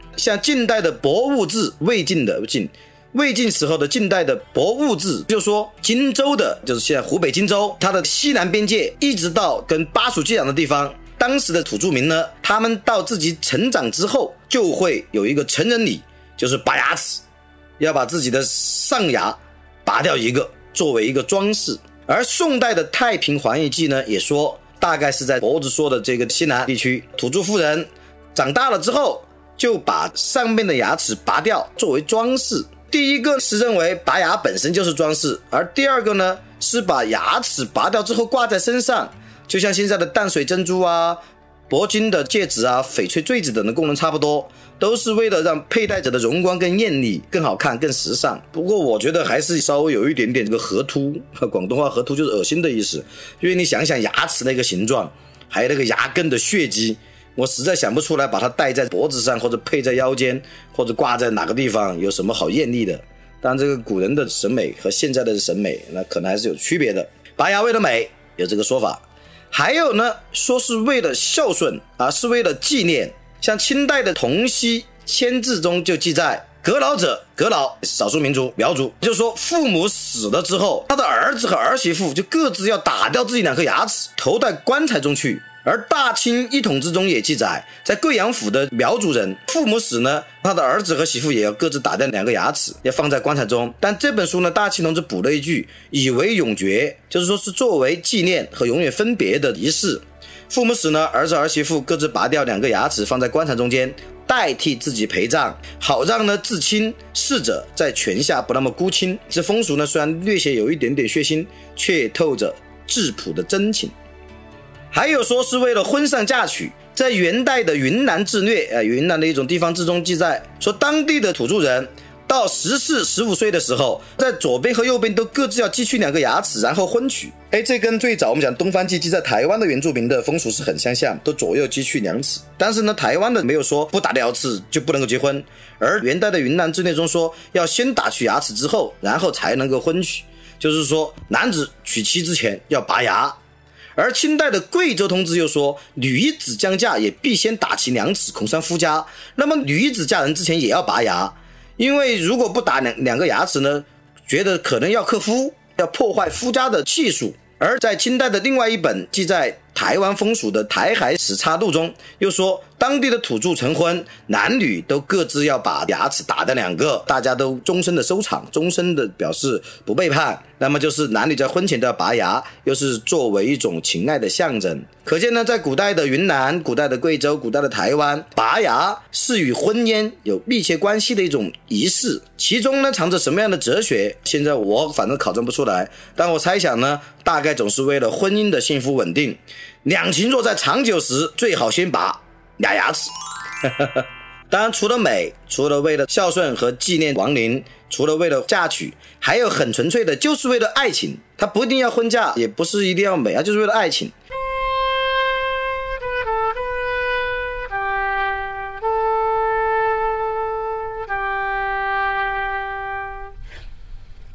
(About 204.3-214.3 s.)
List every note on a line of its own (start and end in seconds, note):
204.30 206.00 C5
206.00 206.25 B4
206.25 206.53 A4
206.55 207.68 B4
207.70 208.81 G4
208.81 211.07 A4
211.07 213.34 G4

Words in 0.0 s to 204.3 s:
像近代的《博物志》，魏晋的晋。魏晋时候的近代的《博物志》就说，荆州的，就是现在湖北荆州，它的西南边界一直到跟巴蜀接壤的地方，当时的土著民呢，他们到自己成长之后，就会有一个成人礼，就是拔牙齿，要把自己的上牙拔掉一个，作为一个装饰。而宋代的《太平黄奕记》呢，也说，大概是在博子说的这个西南地区，土著妇人长大了之后，就把上面的牙齿拔掉，作为装饰。第一个是认为拔牙本身就是装饰，而第二个呢是把牙齿拔掉之后挂在身上，就像现在的淡水珍珠啊、铂金的戒指啊、翡翠坠子等的功能差不多，都是为了让佩戴者的容光更艳丽、更好看、更时尚。不过我觉得还是稍微有一点点这个河凸，广东话河凸就是恶心的意思，因为你想想牙齿那个形状，还有那个牙根的血迹。我实在想不出来，把它戴在脖子上，或者配在腰间，或者挂在哪个地方，有什么好艳丽的？当然，这个古人的审美和现在的审美，那可能还是有区别的。拔牙为了美，有这个说法；还有呢，说是为了孝顺啊，是为了纪念。像清代的《同溪签字》中就记载：“阁老者，阁老，少数民族苗族，就是说父母死了之后，他的儿子和儿媳妇就各自要打掉自己两颗牙齿，投在棺材中去。”而《大清一统志》中也记载，在贵阳府的苗族人父母死呢，他的儿子和媳妇也要各自打掉两个牙齿，要放在棺材中。但这本书呢，大清同志补了一句“以为永绝”，就是说是作为纪念和永远分别的仪式。父母死呢，儿子儿媳妇各自拔掉两个牙齿，放在棺材中间，代替自己陪葬，好让呢至亲逝者在泉下不那么孤清。这风俗呢，虽然略显有一点点血腥，却透着质朴的真情。还有说是为了婚丧嫁娶，在元代的云南志略，呃，云南的一种地方志中记载说，当地的土著人到十四、十五岁的时候，在左边和右边都各自要锯去两个牙齿，然后婚娶。哎，这跟最早我们讲东方记记在台湾的原住民的风俗是很相像，都左右锯去两齿。但是呢，台湾的没有说不打掉牙齿就不能够结婚，而元代的云南志略中说，要先打去牙齿之后，然后才能够婚娶，就是说男子娶妻之前要拔牙。而清代的贵州通知又说，女子将嫁也必先打其两齿，恐伤夫家。那么女子嫁人之前也要拔牙，因为如果不打两两个牙齿呢，觉得可能要克夫，要破坏夫家的气数。而在清代的另外一本记载。台湾风俗的《台海史差录》中又说，当地的土著成婚，男女都各自要把牙齿打掉两个，大家都终身的收藏，终身的表示不背叛。那么就是男女在婚前都要拔牙，又是作为一种情爱的象征。可见呢，在古代的云南、古代的贵州、古代的台湾，拔牙是与婚姻有密切关系的一种仪式，其中呢藏着什么样的哲学？现在我反正考证不出来，但我猜想呢，大概总是为了婚姻的幸福稳定。两情若在长久时，最好先拔俩牙齿。当然，除了美，除了为了孝顺和纪念亡灵，除了为了嫁娶，还有很纯粹的，就是为了爱情。它不一定要婚嫁，也不是一定要美啊，就是为了爱情。